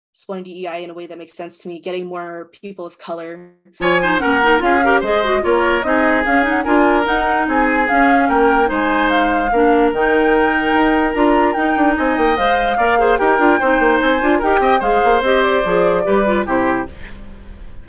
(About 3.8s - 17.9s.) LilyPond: <<
  \new Staff \with { instrumentName = "flute" } { \time 4/4 \tempo 4 = 147 gis''4 fis''4 f''4 dis''4 | cis''4 dis''4 f''8 fis''8 gis''4 | fis''4 gis''4 f''4 g''4 | gis''4 f''2 g''4~ |
g''2 ais''4 g''4 | gis''8 g''8 f''2 g''4~ | g''4 gis''4 g''4 f''4 | dis''8 d''2~ d''8 c''4 | }
  \new Staff \with { instrumentName = "oboe" } { \time 4/4 cis''8 c''8 ais'4 gis'8 ais'8 c''4 | ais'4 gis'2 ais'4~ | ais'4 gis'2 ais'4 | c''2 ais'2~ |
ais'1 | dis''2 d''8 c''8 ais'4 | c''2 ais'8 dis''8 c''4~ | c''2 b'4 g'4 | }
  \new Staff \with { instrumentName = "clarinet" } { \time 4/4 f'8 dis'8 cis'8 dis'8 f'8 g'8 gis'8 fis'8 | f'4 dis'4 cis'8 dis'8 f'4 | dis'2 cis'2 | dis'2 d'4 dis'4~ |
dis'2 f'4 dis'4~ | dis'4 c''4 ais'8 gis'8 g'8 f'8 | dis'4. f'8 g'4 gis'4 | g'4 gis'4 g'8 f'8 e'4 | }
  \new Staff \with { instrumentName = "bassoon" } { \time 4/4 f4 ais4 cis'4 gis4 | ais4 c'4 cis'4 d'4 | dis'4 c'4 cis'4 ais4 | gis2 ais4 dis4~ |
dis4 dis'4 d'4 dis'8 d'8 | c'8 ais8 gis4 ais4 dis'8 d'8 | c'8 ais8 c'8 d'8 dis'8 c'8 gis8 ais8 | c'4 f4 g4 c4 | }
>>